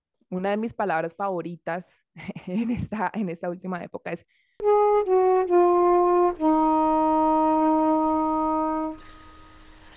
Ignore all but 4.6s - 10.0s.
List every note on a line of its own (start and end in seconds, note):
4.60 5.03 G#4
5.03 5.45 F#4
5.45 6.32 F4
6.36 8.97 D#4